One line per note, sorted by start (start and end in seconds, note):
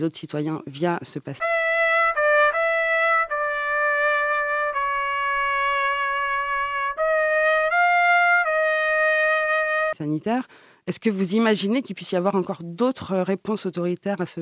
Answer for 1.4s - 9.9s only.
1.40 2.14 E5
2.15 2.52 D5
2.52 3.27 E5
3.30 4.73 D5
4.73 6.96 C#5
6.97 7.70 D#5
7.70 8.44 F5
8.45 9.93 D#5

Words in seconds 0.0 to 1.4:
autres citoyens via ce pass